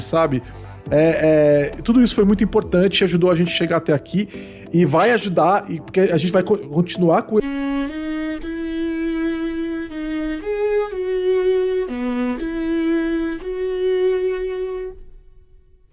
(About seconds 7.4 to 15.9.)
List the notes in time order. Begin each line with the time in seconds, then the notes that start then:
7.40 C#4
7.88 D#4
8.42 E4
9.90 D#4
10.41 G#4
10.91 F#4
11.88 B3
12.39 E4
13.41 F#4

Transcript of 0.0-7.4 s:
sabe? É, é, tudo isso foi muito importante ajudou a gente a chegar até aqui e vai ajudar, e, porque a gente vai continuar com